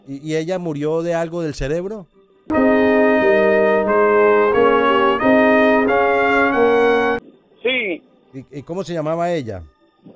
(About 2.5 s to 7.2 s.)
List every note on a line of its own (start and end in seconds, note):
2.50 3.20 C4
2.50 4.50 D#4
2.50 3.20 G#4
2.50 3.86 D#5
3.20 3.84 G3
3.20 3.87 A#4
3.84 4.51 G#3
3.84 4.85 G#4
3.84 4.53 C5
4.53 5.20 A#3
4.53 5.18 C#4
4.53 5.19 C#5
4.85 5.19 G4
5.18 5.87 C4
5.18 5.85 D#4
5.18 6.53 G#4
5.18 5.86 D#5
5.87 6.54 C#4
5.87 7.19 C#4
5.87 6.52 F5
6.52 7.19 A#3
6.52 7.19 A#4
6.52 7.18 F#5